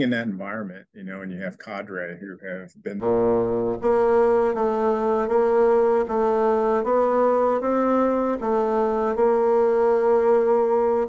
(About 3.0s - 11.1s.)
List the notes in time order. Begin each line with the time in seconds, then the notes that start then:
3.00 A#2
3.81 A#3
4.54 A3
5.28 A#3
6.08 A3
6.83 B3
7.60 C4
8.40 A3
9.15 A#3